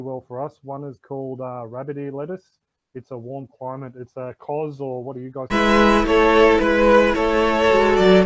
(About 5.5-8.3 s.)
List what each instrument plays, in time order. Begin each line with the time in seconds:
5.50 cello G#3, viola E4, violin B4 E5
6.03 cello A3, violin A4 C#5
6.57 cello G#3, violin B4
7.14 cello A3, violin A4 C#5
7.69 cello G#3, viola F#4
7.95 cello F#3, violin D5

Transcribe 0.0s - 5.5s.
well for us. One is called uh, rabbit ear lettuce. It's a warm climate. It's a cos or what do you guys